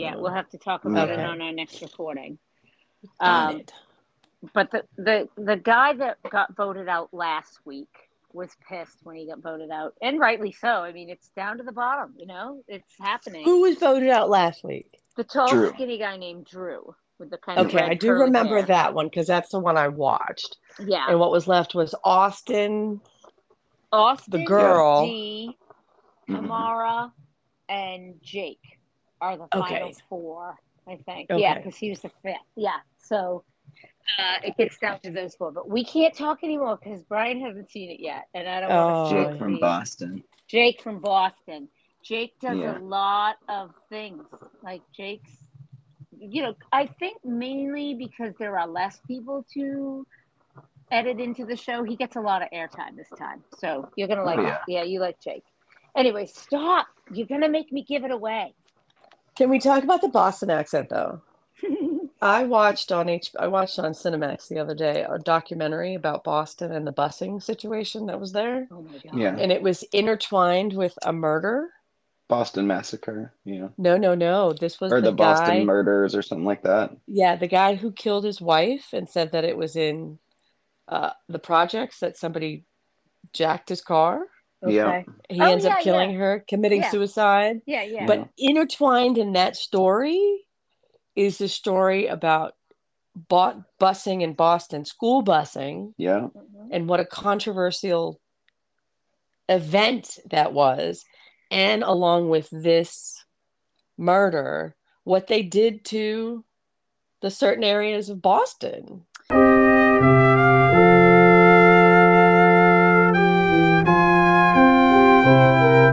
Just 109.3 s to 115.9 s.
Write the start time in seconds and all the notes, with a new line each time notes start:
109.30 C4 G4 C5 D#5
109.99 C3 E5
110.36 F5
110.71 F3 A4
113.13 G4 G5
113.48 E3
113.85 F3 F4 G#5
114.53 C4 G5
114.90 G4
115.23 C3 E4 C5
115.60 A#4